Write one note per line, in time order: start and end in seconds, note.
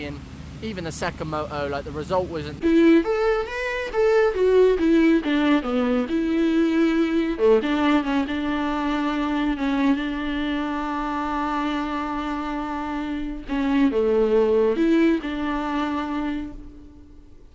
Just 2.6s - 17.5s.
2.62 3.04 E4
3.04 3.46 A4
3.46 3.90 B4
3.92 4.34 A4
4.34 4.77 F#4
4.78 5.21 E4
5.24 5.62 D4
5.62 6.06 B3
6.08 7.38 E4
7.38 7.60 A3
7.62 8.03 D4
8.03 8.25 C#4
8.27 9.57 D4
9.57 9.96 C#4
9.96 13.43 D4
13.48 13.91 C#4
13.91 14.76 A3
14.76 15.19 E4
15.22 16.52 D4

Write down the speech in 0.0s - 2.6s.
and even the second moto, like the result wasn't